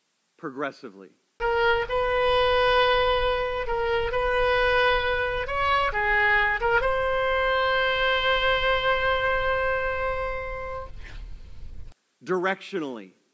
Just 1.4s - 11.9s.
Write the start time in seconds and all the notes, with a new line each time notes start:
1.40 A#4
1.89 B4
3.67 A#4
4.11 B4
5.46 C#5
5.92 G#4
6.60 A#4
6.81 C5